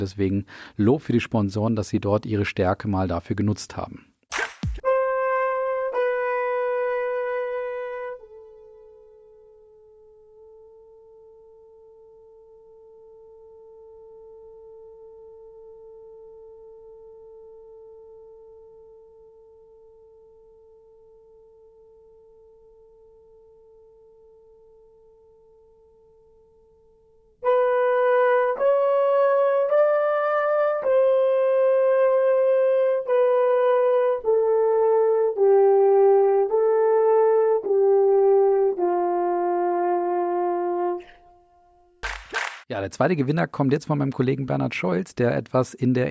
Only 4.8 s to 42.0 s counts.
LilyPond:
\new Staff \with { instrumentName = "horn" } { \time 4/4 \tempo 4 = 53 c''4 b'2 a'4~ | a'1~ | a'1~ | a'1~ |
a'1 | b'4 cis''4 d''4 c''4~ | c''4 b'4 a'4 g'4 | a'4 g'4 f'2 | }